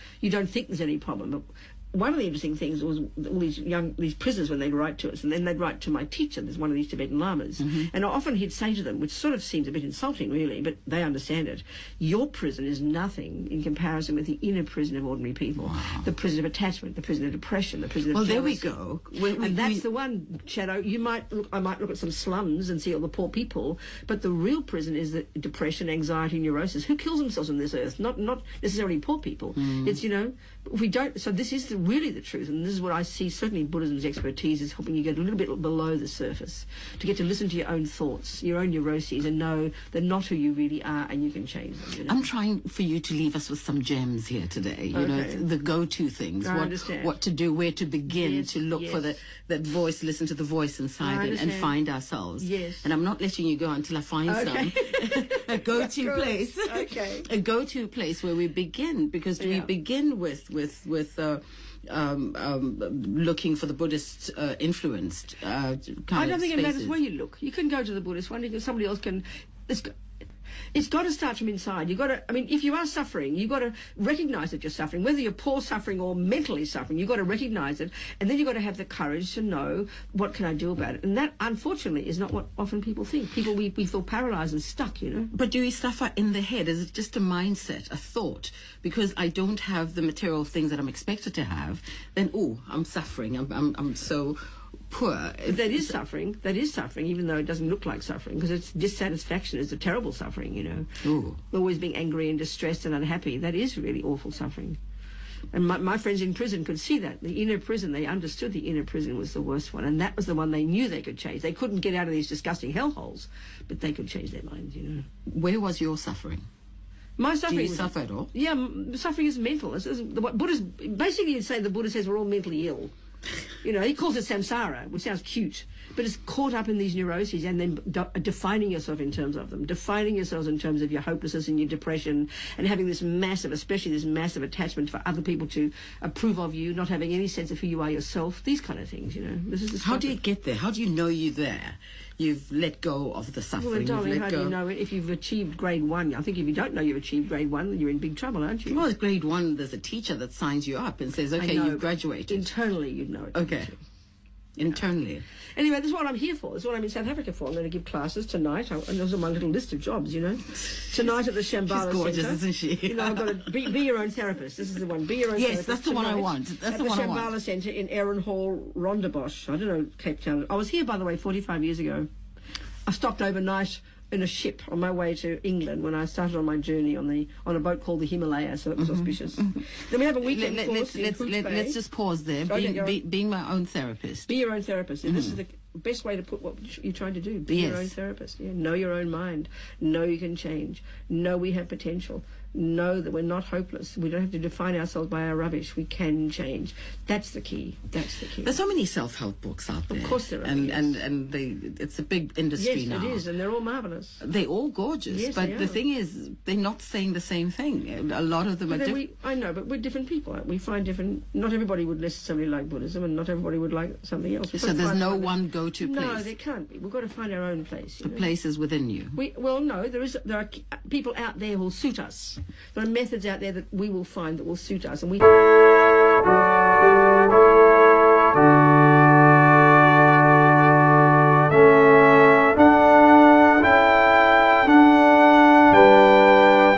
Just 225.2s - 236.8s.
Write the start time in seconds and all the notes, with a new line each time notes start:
225.20 A3 E4 A4 C#5
226.23 F#3 F#4 D5
226.81 G3
227.30 A3 E4 C#5
228.34 D3 F#4 D5
231.50 A3 C#4 E5
232.54 D4 F#5
233.61 C#4 E4 G5
234.65 D4 F#5
235.71 G3 B4 G5